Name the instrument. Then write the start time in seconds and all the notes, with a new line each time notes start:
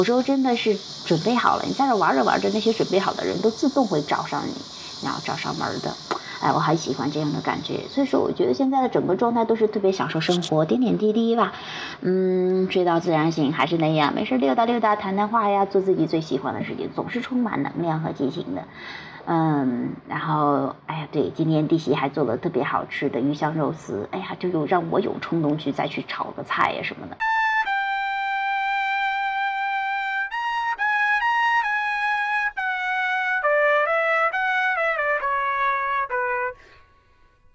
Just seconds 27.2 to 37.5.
trumpet
27.20 A5
27.65 G5
30.30 A#5
30.78 G#5
31.20 A#5
31.63 G#5
32.56 F#5
33.42 D5
33.86 E5
34.32 F#5
34.76 E5
34.97 D5
35.20 C#5
36.09 B4